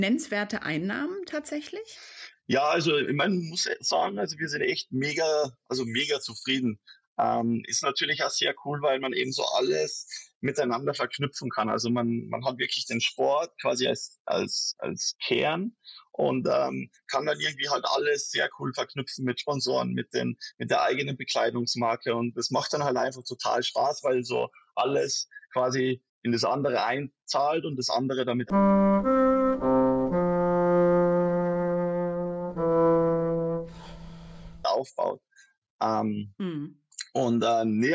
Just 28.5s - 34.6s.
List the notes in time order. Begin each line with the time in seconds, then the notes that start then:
28.50 G3
29.02 C4
29.59 C3
30.10 F3
32.55 E3